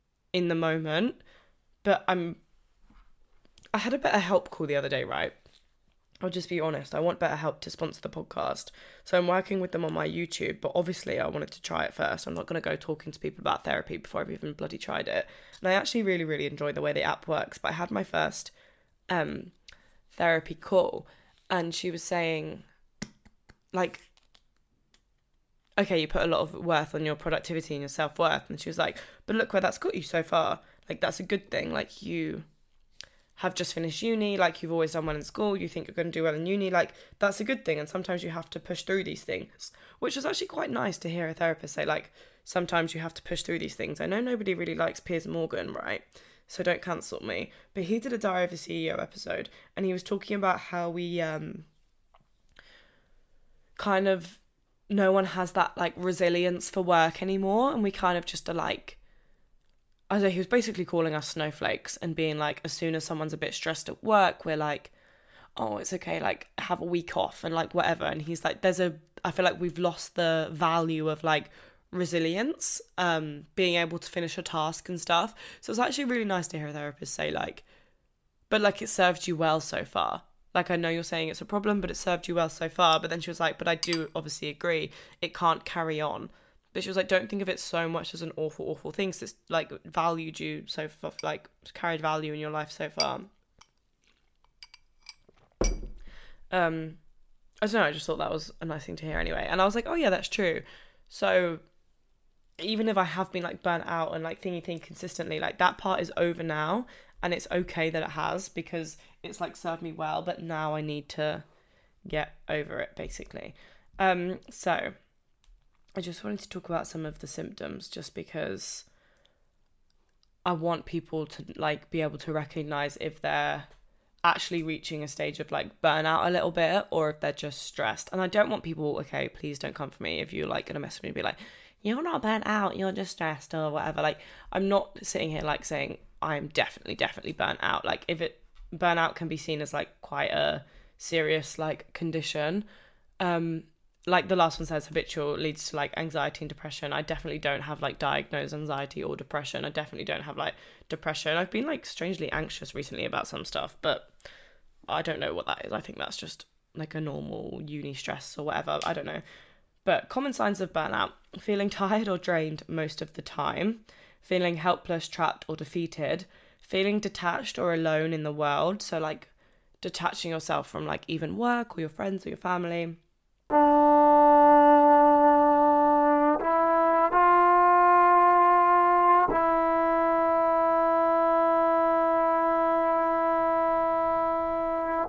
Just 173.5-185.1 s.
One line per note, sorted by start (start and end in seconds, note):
173.50 176.39 D4
176.40 177.11 E4
177.11 179.28 F4
179.30 185.08 E4